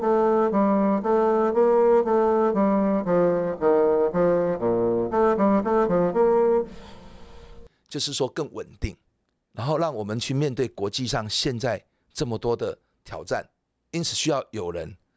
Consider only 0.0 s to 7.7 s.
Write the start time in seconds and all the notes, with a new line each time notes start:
0.00 A3
0.51 G3
1.02 A3
1.53 A#3
2.04 A3
2.53 G3
3.04 F3
3.59 D#3
4.12 F3
4.59 A#2
5.10 A3
5.37 G3
5.63 A3
5.87 F3
6.13 A#3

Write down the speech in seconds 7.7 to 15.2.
就是说更稳定，然后让我们去面对国际上现在这么多的挑战，因此需要有人